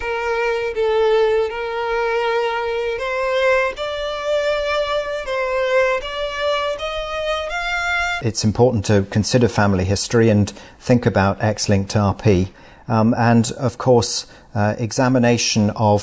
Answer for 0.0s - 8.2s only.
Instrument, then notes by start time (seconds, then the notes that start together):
violin
0.00 A#4
0.75 A4
1.49 A#4
2.98 C5
3.76 D5
5.25 C5
6.01 D5
6.79 D#5
7.49 F5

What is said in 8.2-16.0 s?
it's important to consider family history and think about X-linked RP. Um, and of course, uh, examination of